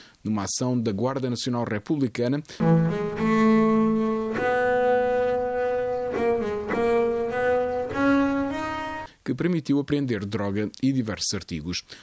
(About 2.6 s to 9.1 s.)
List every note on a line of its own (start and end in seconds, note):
2.60 2.88 E3
2.88 3.18 G#3
3.18 4.36 A3
4.37 6.13 B3
6.16 6.40 A#3
6.40 6.70 G#3
6.73 7.31 A#3
7.31 7.89 B3
7.93 8.50 C#4
8.50 9.06 D#4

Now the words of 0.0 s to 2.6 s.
numa ação da Guarda Nacional Republicana